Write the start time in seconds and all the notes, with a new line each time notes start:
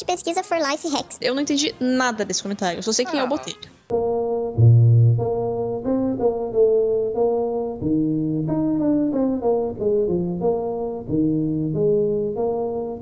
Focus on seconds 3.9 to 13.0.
3.90 A#3
4.56 A#2
5.18 A#3
5.84 C4
6.19 A#3
6.52 A3
7.14 A#3
7.81 D#3
8.47 D#4
8.79 D4
9.12 C4
9.41 A#3
9.79 G#3
10.07 F3
10.40 A#3
11.08 D#3
11.73 G#3
12.35 A#3